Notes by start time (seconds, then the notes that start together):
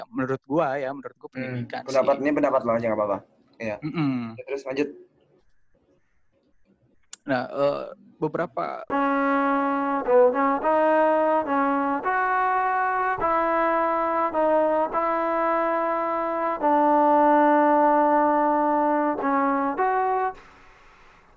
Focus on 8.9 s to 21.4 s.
8.90 C#4
10.06 B3
10.32 C#4
10.62 D#4
11.45 C#4
12.04 F#4
13.20 E4
14.32 D#4
14.92 E4
16.60 D4
19.21 C#4
19.77 F#4